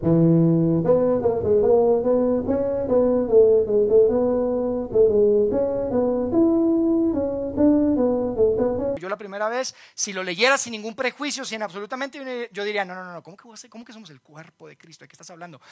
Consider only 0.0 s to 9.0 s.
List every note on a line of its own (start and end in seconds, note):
0.02 0.84 E3
0.84 1.21 B3
1.21 1.42 A#3
1.43 1.62 G#3
1.62 2.03 A#3
2.03 2.44 B3
2.47 2.88 C#4
2.88 3.28 B3
3.28 3.66 A3
3.66 3.86 G#3
3.89 4.08 A3
4.08 4.90 B3
4.92 5.08 A3
5.08 5.49 G#3
5.51 5.90 C#4
5.90 6.31 B3
6.32 7.13 E4
7.13 7.54 C#4
7.57 7.96 D4
7.96 8.36 B3
8.36 8.57 A3
8.58 8.78 B3
8.78 8.97 C#4